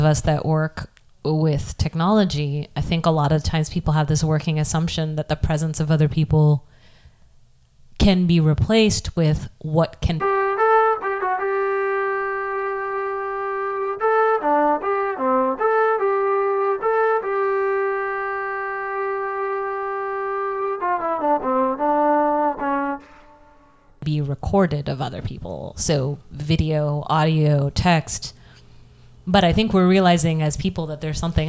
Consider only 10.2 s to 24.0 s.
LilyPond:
\new Staff \with { instrumentName = "trombone" } { \time 4/4 \tempo 4 = 150 g'4 a'4 g'8 fis'8 g'4~ | g'1~ | g'4. a'4 d'4 g'8~ | g'8 c'4 a'4 g'4.~ |
g'8 a'4 g'2~ g'8~ | g'1~ | g'2~ g'8 f'8 e'8 d'8 | c'4 d'2 cis'4 | }